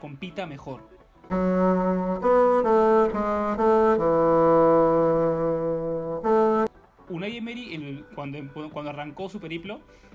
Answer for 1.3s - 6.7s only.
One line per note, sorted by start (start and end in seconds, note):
1.30 2.20 F#3
2.21 2.63 B3
2.63 3.07 A3
3.13 3.56 G#3
3.56 3.97 A3
3.97 6.21 E3
6.22 6.67 A3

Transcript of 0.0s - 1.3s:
compita mejor.